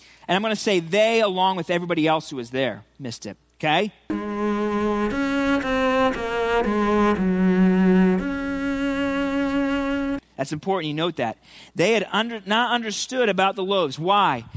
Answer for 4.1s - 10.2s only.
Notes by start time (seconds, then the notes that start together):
4.10 G#3
5.10 C#4
5.62 C4
6.14 A#3
6.64 G#3
7.17 F#3
8.19 C#4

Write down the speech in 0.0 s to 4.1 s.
And I'm going to say they, along with everybody else who was there, missed it. Okay?